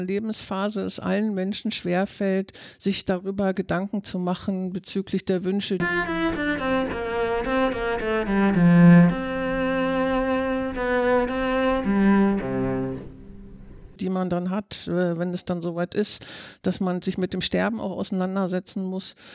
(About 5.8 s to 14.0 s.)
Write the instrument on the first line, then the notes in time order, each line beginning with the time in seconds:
cello
5.80 F4
6.06 E4
6.35 D4
6.59 C4
6.91 A#3
7.44 C4
7.71 A#3
8.00 A3
8.26 G3
8.54 F3
9.09 C4
10.75 B3
11.28 C4
11.84 G3
12.41 C3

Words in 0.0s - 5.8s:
Lebensphase es allen Menschen schwerfällt, sich darüber Gedanken zu machen bezüglich der Wünsche,